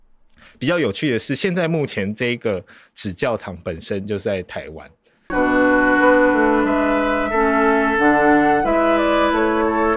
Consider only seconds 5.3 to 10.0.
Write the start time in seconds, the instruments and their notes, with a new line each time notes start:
5.30 bassoon B2, clarinet D4, oboe F#4, flute B4
6.00 bassoon B3
6.32 bassoon A3
6.64 bassoon G#3, oboe B4, flute E5
7.30 bassoon A3, clarinet C#4, oboe A4
7.97 bassoon D3, clarinet D4, flute F#5
8.63 bassoon G#3, clarinet E4, oboe B4, flute E5
8.97 flute D5
9.31 bassoon A3, flute C#5
9.66 oboe A4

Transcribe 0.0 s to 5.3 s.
比较有趣的是，现在目前这个纸教堂本身就在台湾，